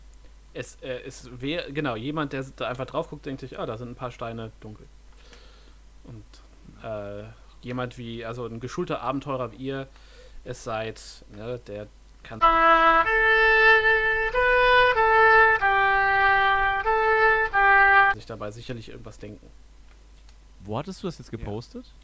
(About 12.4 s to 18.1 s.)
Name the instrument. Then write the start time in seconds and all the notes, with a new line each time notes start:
oboe
12.41 E4
13.04 A4
14.33 B4
14.95 A4
15.59 G4
16.84 A4
17.52 G4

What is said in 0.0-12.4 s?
Es, äh, es wäre, genau, jemand, der da einfach drauf guckt, denkt sich, ah, da sind ein paar Steine dunkel. Und äh, jemand wie, also ein geschulter Abenteurer wie ihr es seid, ne, der kann